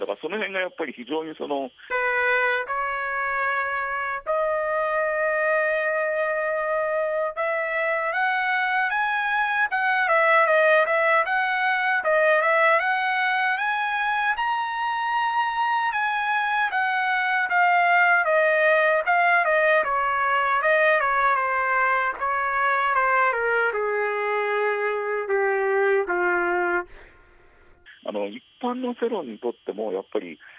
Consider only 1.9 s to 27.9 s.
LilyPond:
\new Staff \with { instrumentName = "trumpet" } { \time 4/4 \tempo 4 = 77 b'4 cis''2 dis''4~ | dis''2. e''4 | fis''4 gis''4 fis''8 e''8 dis''8 e''8 | fis''4 dis''8 e''8 fis''4 gis''4 |
ais''2 gis''4 fis''4 | f''4 dis''4 f''8 dis''8 cis''4 | dis''8 cis''8 c''4 cis''4 c''8 ais'8 | gis'2 g'4 f'4 | }